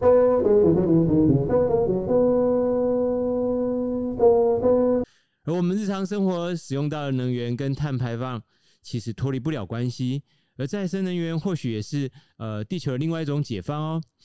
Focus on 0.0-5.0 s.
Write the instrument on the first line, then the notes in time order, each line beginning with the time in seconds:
tuba
0.01 B3
0.43 G#3
0.63 E3
0.75 F#3
0.85 E3
1.07 D#3
1.27 C#3
1.49 B3
1.69 A#3
1.87 F#3
2.07 B3
4.19 A#3
4.62 B3